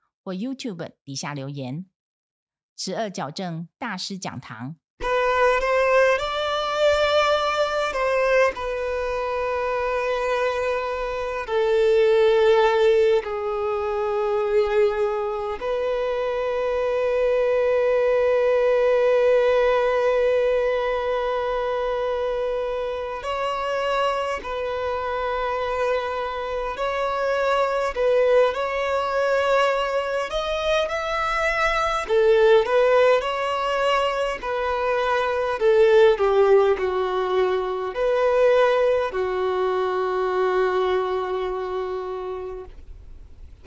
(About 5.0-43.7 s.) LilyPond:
\new Staff \with { instrumentName = "violin" } { \time 4/4 \tempo 4 = 51 b'8 c''8 d''4. c''8 b'4~ | b'4. a'4. gis'4~ | gis'4 b'2.~ | b'2.~ b'8 cis''8~ |
cis''8 b'2 cis''4 b'8 | cis''4. dis''8 e''4 a'8 b'8 | cis''4 b'4 a'8 g'8 fis'4 | b'4 fis'2. | }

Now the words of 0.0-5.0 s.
或 YouTube 底下留言。十二矫正大师讲堂，